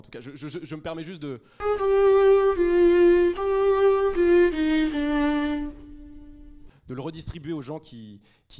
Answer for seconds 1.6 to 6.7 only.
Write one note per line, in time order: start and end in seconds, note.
1.60 1.78 G#4
1.78 2.56 G4
2.56 3.34 F4
3.36 4.14 G4
4.15 4.51 F4
4.51 4.90 D#4
4.92 5.69 D4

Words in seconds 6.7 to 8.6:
le redistribuer aux gens qui,